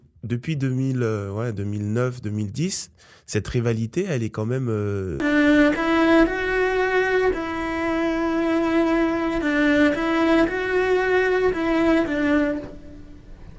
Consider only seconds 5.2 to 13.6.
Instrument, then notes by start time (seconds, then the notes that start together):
cello
5.20 D4
5.76 E4
6.26 F#4
7.33 E4
9.41 D4
9.94 E4
10.47 F#4
11.53 E4
12.06 D4